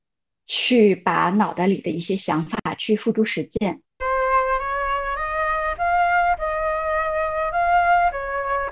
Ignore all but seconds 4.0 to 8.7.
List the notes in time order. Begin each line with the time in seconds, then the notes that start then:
4.00 C5
4.59 C#5
5.16 D#5
5.78 F5
6.38 D#5
7.51 F5
8.11 C#5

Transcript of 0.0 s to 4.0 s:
去把脑袋里的一些想法去付诸实践，